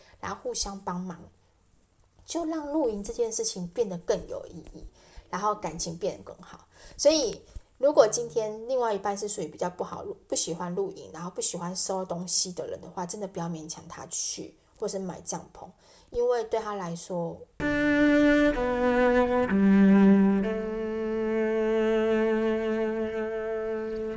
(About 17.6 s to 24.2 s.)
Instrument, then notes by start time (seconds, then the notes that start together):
cello
17.60 D4
18.54 B3
19.48 G3
20.42 A3